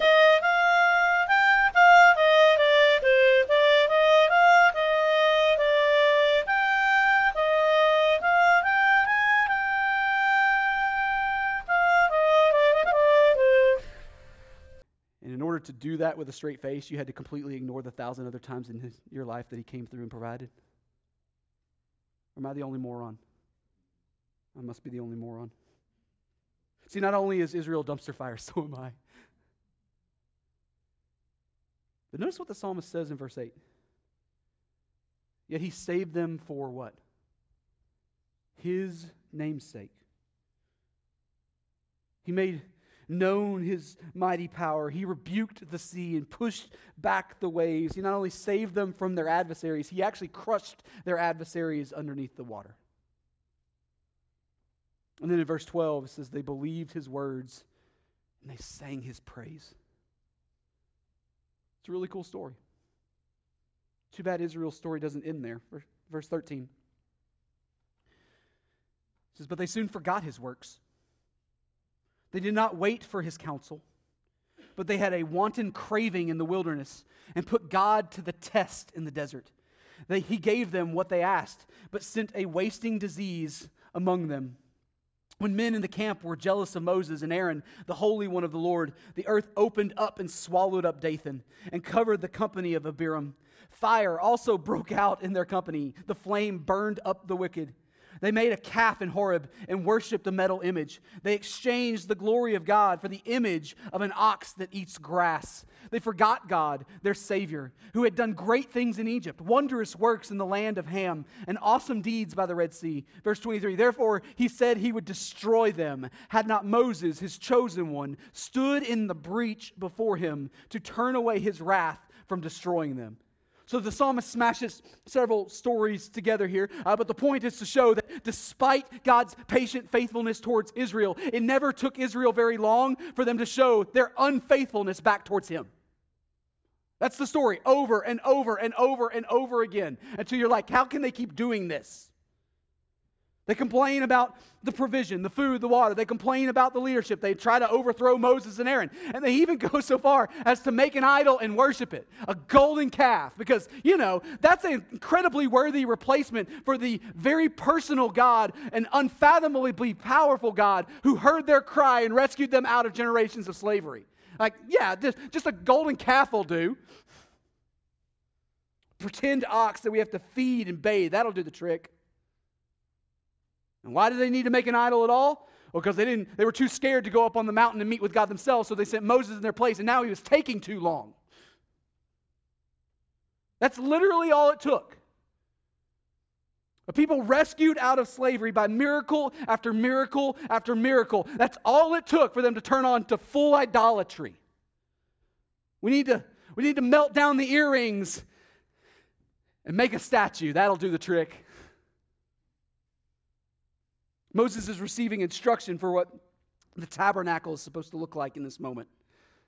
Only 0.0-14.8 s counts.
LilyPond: \new Staff \with { instrumentName = "clarinet" } { \time 4/4 \tempo 4 = 139 dis''4 f''2 g''4 | f''4 dis''4 d''4 c''4 | d''4 dis''4 f''4 dis''4~ | dis''4 d''2 g''4~ |
g''4 dis''2 f''4 | g''4 gis''4 g''2~ | g''2. f''4 | dis''4 d''8 dis''16 f''16 d''4 c''4 | }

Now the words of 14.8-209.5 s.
in order to do that with a straight face, you had to completely ignore the thousand other times in his, your life that he came through and provided? Or am I the only moron? I must be the only moron. See, not only is Israel a dumpster fire, so am I. But notice what the psalmist says in verse 8. Yet he saved them for what? His namesake. He made known his mighty power. He rebuked the sea and pushed back the waves. He not only saved them from their adversaries, he actually crushed their adversaries underneath the water. And then in verse 12, it says, They believed his words and they sang his praise. It's a really cool story. Too bad Israel's story doesn't end there. Verse 13 it says, But they soon forgot his works. They did not wait for his counsel, but they had a wanton craving in the wilderness and put God to the test in the desert. They, he gave them what they asked, but sent a wasting disease among them. When men in the camp were jealous of Moses and Aaron, the Holy One of the Lord, the earth opened up and swallowed up Dathan and covered the company of Abiram. Fire also broke out in their company. The flame burned up the wicked. They made a calf in Horeb and worshiped a metal image. They exchanged the glory of God for the image of an ox that eats grass. They forgot God, their Savior, who had done great things in Egypt, wondrous works in the land of Ham, and awesome deeds by the Red Sea. Verse 23 Therefore, he said he would destroy them, had not Moses, his chosen one, stood in the breach before him to turn away his wrath from destroying them. So the psalmist smashes several stories together here, uh, but the point is to show that despite God's patient faithfulness towards Israel, it never took Israel very long for them to show their unfaithfulness back towards Him. That's the story over and over and over and over again until you're like, how can they keep doing this? They complain about the provision, the food, the water. They complain about the leadership. They try to overthrow Moses and Aaron. And they even go so far as to make an idol and worship it a golden calf. Because, you know, that's an incredibly worthy replacement for the very personal God, an unfathomably powerful God who heard their cry and rescued them out of generations of slavery. Like, yeah, just, just a golden calf will do. Pretend ox that we have to feed and bathe. That'll do the trick. And why did they need to make an idol at all? Well, because they didn't, they were too scared to go up on the mountain and meet with God themselves, so they sent Moses in their place, and now he was taking too long. That's literally all it took. A people rescued out of slavery by miracle after miracle after miracle. That's all it took for them to turn on to full idolatry. We need to, we need to melt down the earrings and make a statue. That'll do the trick. Moses is receiving instruction for what the tabernacle is supposed to look like in this moment.